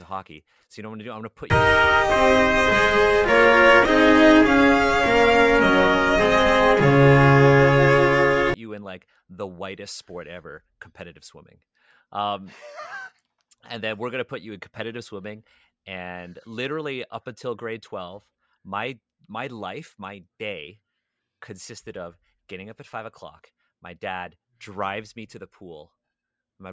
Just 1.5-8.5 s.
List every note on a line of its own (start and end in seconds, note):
1.50 2.10 D#4
1.50 2.65 G4
1.50 2.06 A#4
1.50 3.26 D#5
2.09 2.69 C4
2.09 3.27 C5
2.65 3.27 G#3
2.65 3.24 G#4
3.24 3.84 A#3
3.24 3.83 F4
3.24 3.86 A#4
3.24 3.84 C#5
3.84 4.43 C4
3.84 4.44 D#4
3.84 5.05 G#4
3.84 4.43 D#5
4.44 5.03 C#4
4.44 6.18 C#4
4.44 5.60 F5
5.04 5.62 A#3
5.04 6.18 A#4
5.60 6.20 F#3
5.60 6.78 D#5
6.18 6.80 G#3
6.18 6.77 C4
6.18 8.53 G#4
6.78 8.54 C#3
6.78 8.54 F4
6.78 8.54 C#5